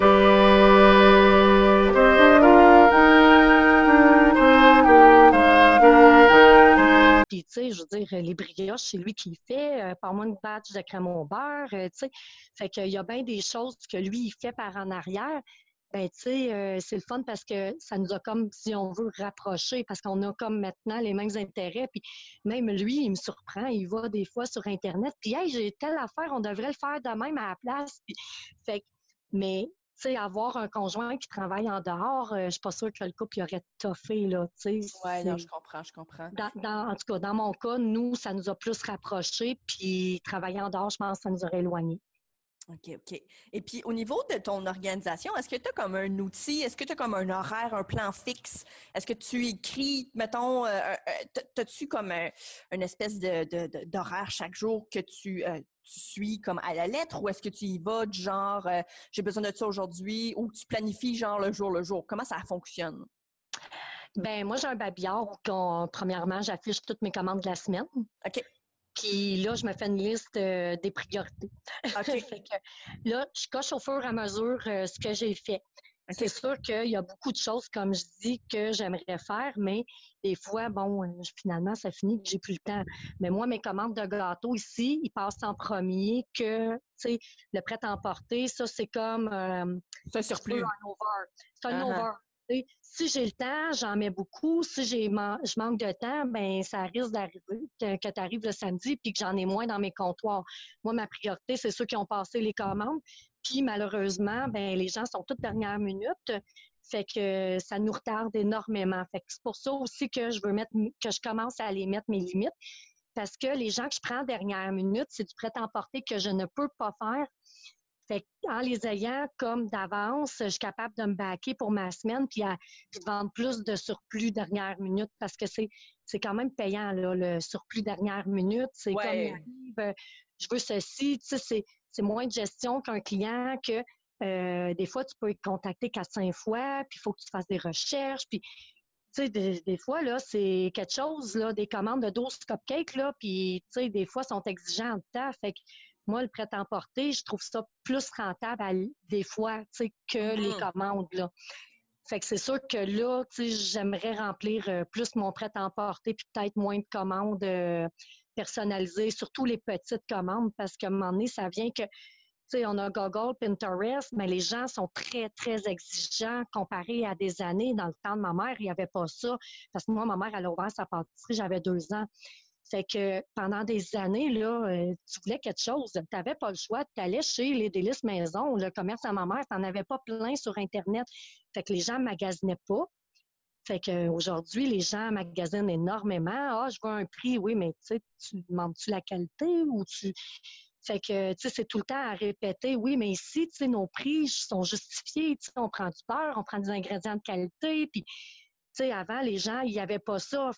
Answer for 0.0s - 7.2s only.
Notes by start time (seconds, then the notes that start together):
0.00 G3 G4 B4 D5
1.93 C4 C5 D#5
2.17 D4
2.41 F4 A#4 F5
2.89 D#4 G5
3.86 D4
4.34 C4 C5 G#5
4.83 A#3 G4 G5
5.32 G#3 C5 F5
5.79 A#3 D4 A#4
6.28 D#3 D#4 G5
6.76 G#3 C5 G#5